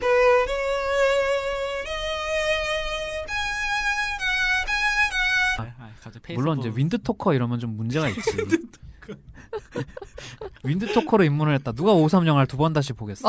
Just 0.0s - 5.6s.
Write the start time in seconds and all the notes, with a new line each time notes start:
0.01 B4
0.47 C#5
1.85 D#5
3.27 G#5
4.18 F#5
4.67 G#5
5.11 F#5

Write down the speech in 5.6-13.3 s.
맞아요. 아, 물론 이제. 윈드 토커 이러면 좀 문제가 있지. 윈드 토커로 입문을 했다. 누가 53 영화를 두 번 다시 보겠어?